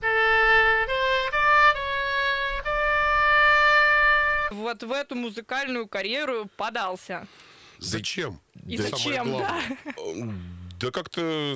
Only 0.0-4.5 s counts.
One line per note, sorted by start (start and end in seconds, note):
0.02 0.87 A4
0.87 1.31 C5
1.32 1.74 D5
1.74 2.62 C#5
2.65 4.51 D5